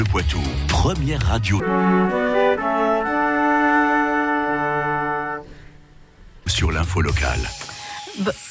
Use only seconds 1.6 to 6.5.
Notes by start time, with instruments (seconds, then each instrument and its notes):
1.60 cello F#3, saxophone C#4, trumpet F#4, clarinet A4
2.08 saxophone B3, cello B3, clarinet D5
2.32 saxophone G4, trumpet B4
2.55 cello A3, saxophone C#4, trumpet A4, clarinet E5
3.02 cello D4, saxophone D4, clarinet F#5
4.47 cello D3